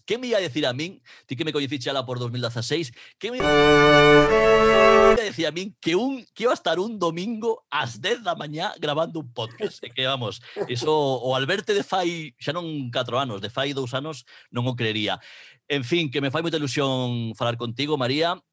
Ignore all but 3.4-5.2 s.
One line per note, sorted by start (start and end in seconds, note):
3.40 4.28 D3
3.40 4.72 A4
3.40 4.28 D5
3.40 4.27 F#5
4.28 5.16 A3
4.28 5.15 C#5
4.28 5.16 E5
4.72 5.15 G4